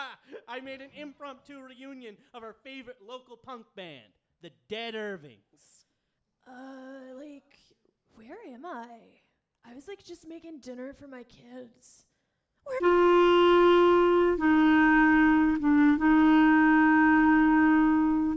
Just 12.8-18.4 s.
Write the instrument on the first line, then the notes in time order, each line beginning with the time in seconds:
clarinet
12.80 F4
14.37 D#4
15.59 D4
15.97 D#4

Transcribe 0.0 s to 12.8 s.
I made an impromptu reunion of our favorite local punk band, the Dead Irvings. Uh, like, where am I? I was like just making dinner for my kids. Where